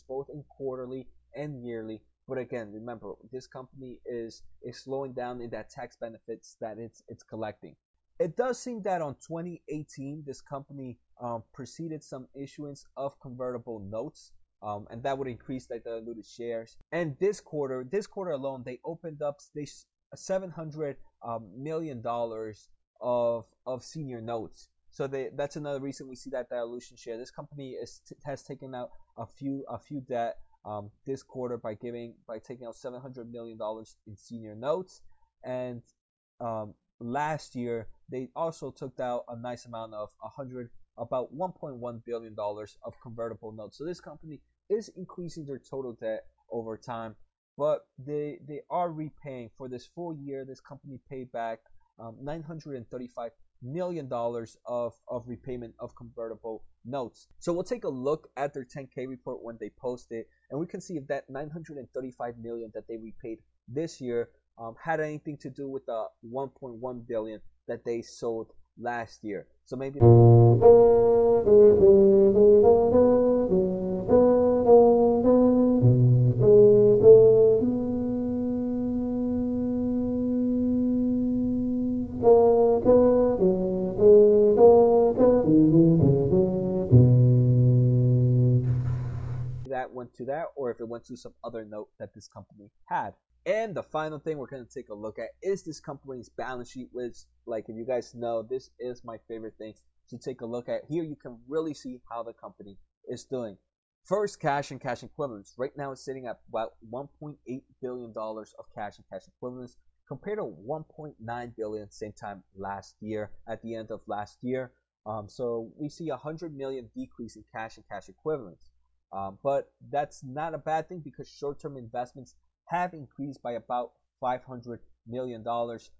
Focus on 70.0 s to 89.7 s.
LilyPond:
\new Staff \with { instrumentName = "tuba" } { \time 4/4 \tempo 4 = 103 ais,4 ais4. gis8 g4 | gis8 ais8 b4 fis4 b4 | ais4 b4 b,4 gis4 | a4 b2.~ |
b1~ | b4 ais4 b4 fis4 | gis4 ais4 b8 dis8 e8 cis8 | fis4 b,2. | }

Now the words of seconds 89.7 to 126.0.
that went to that, or if it went to some other note that this company had. And the final thing we're going to take a look at is this company's balance sheet, which, like, if you guys know, this is my favorite thing to take a look at. Here you can really see how the company is doing. First, cash and cash equivalents. Right now, it's sitting at about 1.8 billion dollars of cash and cash equivalents, compared to 1.9 billion same time last year. At the end of last year, um, so we see a hundred million decrease in cash and cash equivalents. Um, but that's not a bad thing because short-term investments have increased by about 500 million dollars.